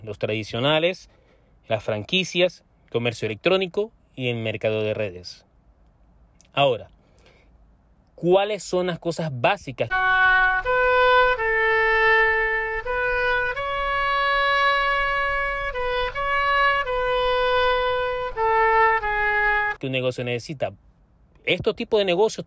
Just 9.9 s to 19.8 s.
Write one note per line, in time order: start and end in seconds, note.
9.90 10.62 F#4
10.64 11.37 B4
11.37 12.83 A4
12.85 13.55 B4
13.55 15.73 C#5
15.73 16.10 B4
16.14 16.85 C#5
16.85 18.31 B4
18.36 19.01 A4
19.01 19.74 G#4